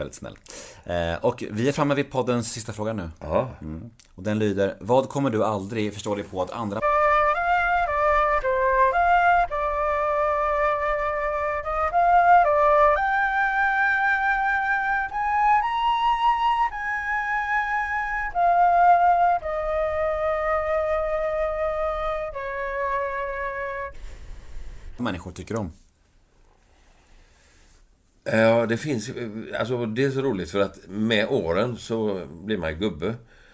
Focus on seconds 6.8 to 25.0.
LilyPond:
\new Staff \with { instrumentName = "flute" } { \time 4/4 \tempo 4 = 112 d''4 f''4 d''4 c''4 | f''4 d''2.~ | d''4 dis''8 f''4 d''4 g''8~ | g''2.~ g''8 gis''8~ |
gis''8 ais''2 gis''4.~ | gis''4. f''2 dis''8~ | dis''1~ | dis''4 cis''2. | }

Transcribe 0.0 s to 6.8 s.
väldigt snäll. Eh, och vi är framme vid poddens sista fråga nu. Ja. Mm. Och den lyder, vad kommer du aldrig förstå dig på att andra